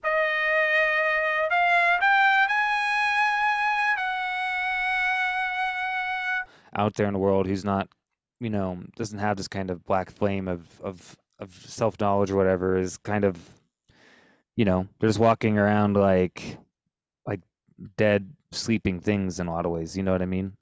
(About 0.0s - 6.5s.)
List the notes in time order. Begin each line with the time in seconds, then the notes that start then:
0.03 D#5
1.50 F5
2.01 G5
2.48 G#5
3.96 F#5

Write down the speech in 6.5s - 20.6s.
out there in the world who's not you know doesn't have this kind of black flame of of of self knowledge or whatever is kind of you know they're just walking around like like dead sleeping things in a lot of ways you know what i mean?